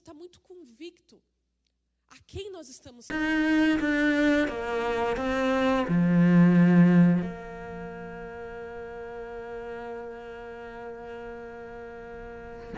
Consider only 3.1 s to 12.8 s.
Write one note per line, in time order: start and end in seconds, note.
3.10 3.79 D#4
3.79 4.48 D4
4.48 5.16 A#3
5.16 5.85 C4
5.87 7.21 F3
7.21 12.73 A#3